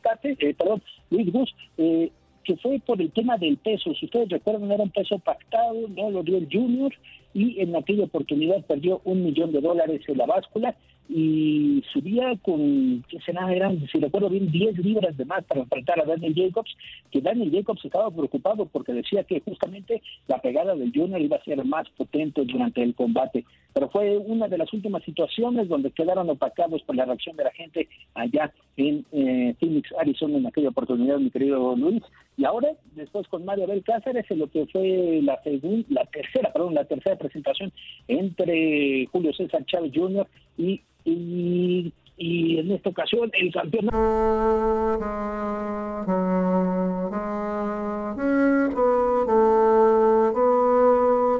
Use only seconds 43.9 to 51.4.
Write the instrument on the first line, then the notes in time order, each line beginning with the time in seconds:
bassoon
43.91 A3
44.99 G#3
46.05 F#3
47.09 G#3
48.15 C#4
48.74 B3
49.26 A3
50.33 B3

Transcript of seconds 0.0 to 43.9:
Tate, eh, perdón, Luis Gus, eh, que fue por el tema del peso. Si ustedes recuerdan, era un peso pactado, no lo dio el Junior y en aquella oportunidad perdió un millón de dólares en la báscula y subía con, ¿qué será? Eran, si recuerdo bien, 10 libras de más para enfrentar a Daniel Jacobs, que Daniel Jacobs estaba preocupado porque decía que justamente la pegada del Junior iba a ser más potente durante el combate. Pero fue una de las últimas situaciones donde quedaron opacados por la reacción de la gente allá en eh, Phoenix, Arizona, en aquella oportunidad, mi querido Luis. Y ahora, después con Mario Abel Cáceres, en lo que fue la, segunda, la tercera, perdón, la tercera presentación entre Julio César Chávez Jr. y y, en esta ocasión el campeón